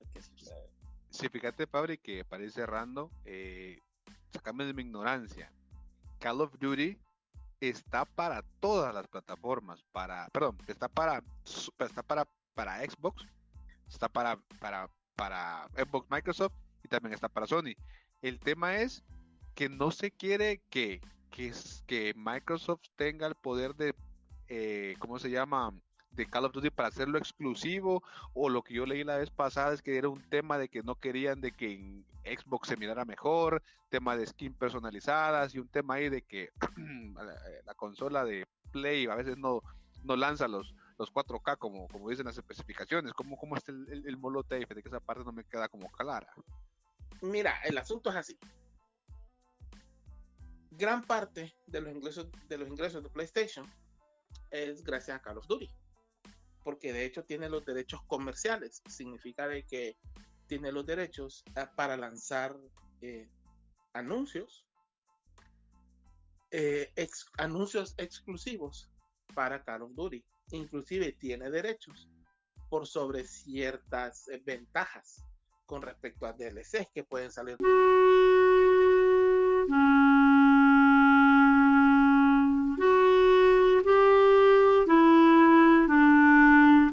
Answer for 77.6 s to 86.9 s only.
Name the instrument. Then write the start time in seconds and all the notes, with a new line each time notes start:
clarinet
77.60 F#4
79.67 C#4
82.78 F#4
83.84 G4
84.86 E4
85.87 D4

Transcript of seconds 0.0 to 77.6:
qué sucede. Sí, fíjate, Fabri, que parece cerrando, eh, de mi ignorancia. Call of Duty está para todas las plataformas, para, perdón, está para, está para, para Xbox, está para, para, para Xbox Microsoft y también está para Sony. El tema es que no se quiere que, que, que Microsoft tenga el poder de, eh, ¿cómo se llama? de Call of Duty para hacerlo exclusivo o lo que yo leí la vez pasada es que era un tema de que no querían de que en Xbox se mirara mejor, tema de skin personalizadas y un tema ahí de que la, consola de Play a veces no, no lanza los, los 4K como, como dicen las especificaciones, como cómo está el, el, el de que esa parte no me queda como clara. Mira, el asunto es así. Gran parte de los ingresos de los ingresos de PlayStation es gracias a Call of Duty porque de hecho tiene los derechos comerciales. Significa de que tiene los derechos ah, para lanzar eh, anuncios, eh, anuncios exclusivos para Call of Duty. Inclusive tiene derechos por sobre ciertas eh, ventajas con respecto a DLCs que pueden salir